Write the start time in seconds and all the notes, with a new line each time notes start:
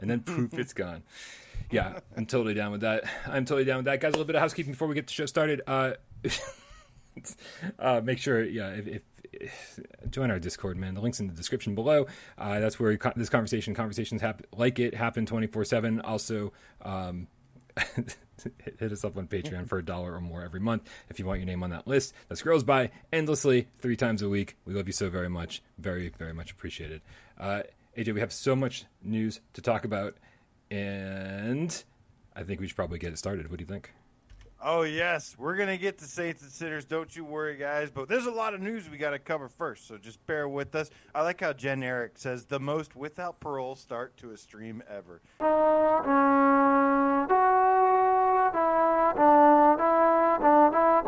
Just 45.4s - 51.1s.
45.40 D#4
46.03 C#4
47.28 F#4
48.53 E4
49.16 D4
49.78 E4
50.41 D4
50.72 E4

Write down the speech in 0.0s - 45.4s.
and then poof, it's gone. Yeah, I'm totally down with that. I'm totally down with that, guys. A little bit of housekeeping before we get the show started. Uh, uh, make sure, yeah, if, if, if join our Discord, man. The link's in the description below. Uh, that's where co- this conversation, conversations happen like it happen 24 seven. Also. Um, hit us up on Patreon for a dollar or more every month if you want your name on that list. That scrolls by endlessly three times a week. We love you so very much. Very, very much appreciated. Uh, AJ, we have so much news to talk about, and I think we should probably get it started. What do you think? Oh yes, we're gonna get to Saints and Sinners. Don't you worry, guys. But there's a lot of news we got to cover first, so just bear with us. I like how Jen Eric says the most without parole start to a stream ever.